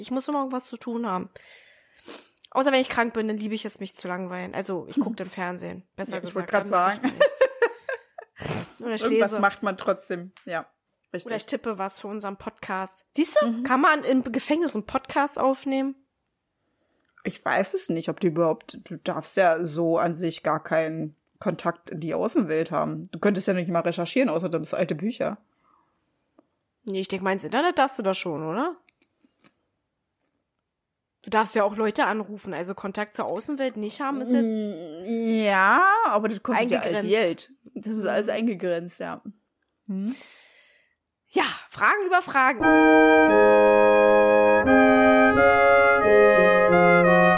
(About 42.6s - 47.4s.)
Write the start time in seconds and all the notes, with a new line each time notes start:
42.60 D#4 A#4 G5
43.26 G#3 C5 G#5
44.63 C4 G#4 D#5 G5
45.34 C#4 C#5 F5
46.00 G#3 C5 D#5
46.35 F#3
46.68 F3 F5
47.03 F#4 D#5